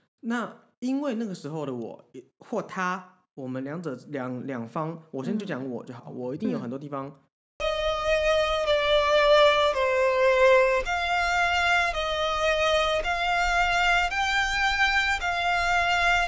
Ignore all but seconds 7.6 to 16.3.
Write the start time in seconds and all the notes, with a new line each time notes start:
7.60 D#5
8.66 D5
9.73 C5
10.85 F5
11.93 D#5
13.03 F5
14.10 G5
15.20 F5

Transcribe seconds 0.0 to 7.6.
那因为那个时候的我或他，我们两者两两方，我先就讲我就好，我一定有很多地方